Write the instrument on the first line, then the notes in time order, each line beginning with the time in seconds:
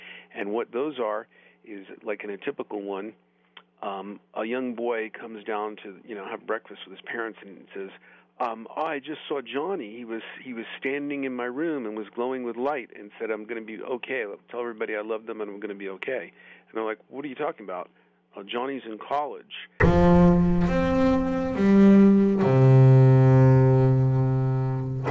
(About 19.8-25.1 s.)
double bass
19.82 F3
20.67 C4
21.55 G3
22.42 C3